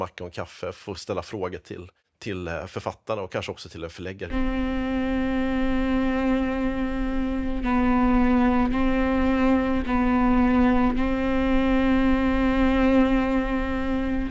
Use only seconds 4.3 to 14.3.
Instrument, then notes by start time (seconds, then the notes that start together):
viola
4.30 C4
7.63 B3
8.71 C4
9.86 B3
10.96 C4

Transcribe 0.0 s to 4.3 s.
macka och en kaffe få ställa frågor till till eh, författarna och kanske också till en förläggare.